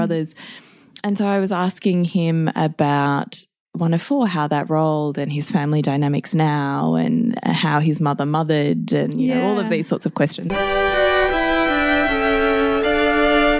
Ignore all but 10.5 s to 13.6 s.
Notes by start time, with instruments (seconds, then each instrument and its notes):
10.50 cello G4, viola B4, violin D5 G5
10.92 cello F#4
11.30 cello E4, violin E5
11.69 cello D4
12.05 cello C#4, viola A4
12.82 cello D4, violin D5 F5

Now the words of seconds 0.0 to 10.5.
brothers. And so I was asking him about one of four, how that rolled and his family dynamics now and how his mother mothered and, you know, all of these sorts of questions.